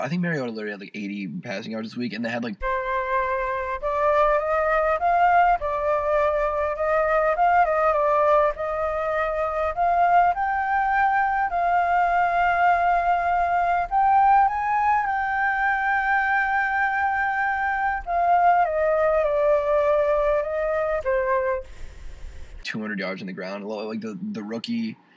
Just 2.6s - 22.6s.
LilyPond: \new Staff \with { instrumentName = "flute" } { \time 4/4 \tempo 4 = 101 c''2 d''4 dis''4 | f''4 d''2 dis''4 | f''8 dis''8 d''4 dis''2 | f''4 g''2 f''4~ |
f''2. g''4 | gis''4 g''2.~ | g''2 f''4 dis''4 | d''2 dis''4 c''4 | }